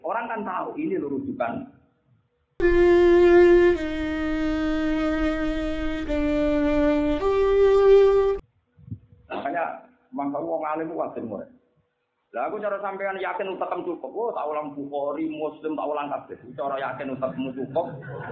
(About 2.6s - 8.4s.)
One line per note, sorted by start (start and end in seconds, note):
2.60 3.75 F4
3.75 6.06 D#4
6.07 7.20 D4
7.20 8.35 G4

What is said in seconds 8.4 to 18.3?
Makanya Mangka wong alim wae mulai. Lah aku cara sampean yakin utekmu cukup. Oh, tak ulang Bukhari, Muslim, tak ulang kabeh. Cara yakin utekmu cukup,